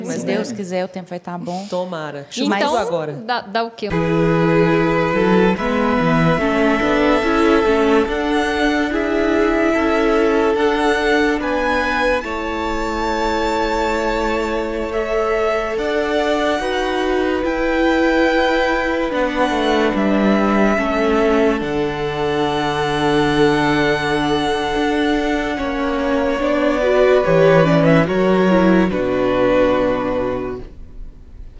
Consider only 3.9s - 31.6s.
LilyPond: <<
  \new Staff \with { instrumentName = "violin" } { \time 4/4 \tempo 4 = 72 b'2 e''2~ | e''4 fis''4 e''2 | fis''4 gis''4 a''2~ | a''4~ a''16 e''4 fis''4.~ fis''16~ |
fis''16 g''2 fis''4 e''8.~ | e''4~ e''16 fis''2~ fis''8.~ | fis''2. d''4 | cis''8 d''16 e''16 cis''4 b'2 | }
  \new Staff \with { instrumentName = "violin" } { \time 4/4 gis'4. a'8 b'4 a'4~ | a'2 gis'4 a'4~ | a'4 b'4 cis''2~ | cis''2~ cis''16 d''4 b'8.~ |
b'1~ | b'16 a'2.~ a'8.~ | a'2 cis''4. b'8~ | b'4 ais'4 fis'2 | }
  \new Staff \with { instrumentName = "viola" } { \time 4/4 e'2 b4 cis'8 d'8 | e'8 cis'8 d'4 e'2 | d'2 e'2~ | e'4~ e'16 a'2 fis'8.~ |
fis'16 e'2 d'4.~ d'16~ | d'16 cis'4 d'2~ d'8.~ | d'2 cis'4 d'8 fis'8 | g'8 cis'8 fis'8 e'8 d'2 | }
  \new Staff \with { instrumentName = "cello" } { \time 4/4 e4. fis8 gis8 e8 a8 b8 | cis'8 a8 d'2 cis'4 | d'4 b4 a2~ | a2~ a16 d'4 dis'8.~ |
dis'16 e'2 b8 a8 g8.~ | g16 a4 d2~ d8.~ | d4 d'4 ais4 b4 | e4 fis4 b,2 | }
>>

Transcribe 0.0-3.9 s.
Se Mas Deus né? quiser, o tempo vai estar bom. Tomara. Chuva Então, agora. Dá, dá o quê?